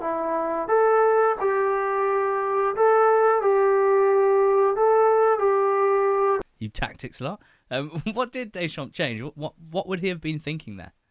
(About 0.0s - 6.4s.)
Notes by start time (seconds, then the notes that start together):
0.00 E4
0.68 A4
1.40 G4
2.75 A4
3.41 G4
4.76 A4
5.39 G4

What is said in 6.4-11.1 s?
You tactics lot. Um, what did Deschamps change? What, what, what would he have been thinking there?